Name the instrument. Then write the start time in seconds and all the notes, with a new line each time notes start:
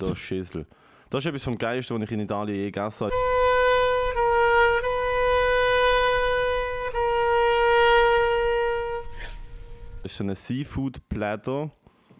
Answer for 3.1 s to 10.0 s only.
oboe
3.10 B4
4.14 A#4
4.82 B4
6.93 A#4